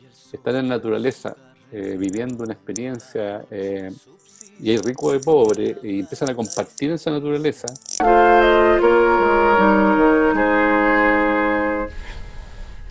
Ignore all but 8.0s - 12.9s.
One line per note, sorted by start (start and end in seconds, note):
8.00 8.77 A3
8.00 9.56 F4
8.00 8.82 C5
8.00 8.41 F5
8.41 8.79 D#5
8.81 9.19 A#3
8.81 10.35 A#4
8.81 10.35 C#5
9.19 9.57 G#3
9.56 9.95 G3
9.56 11.86 D#4
9.95 10.33 D#3
10.33 11.87 G#3
10.33 11.88 G#4
10.33 11.90 C5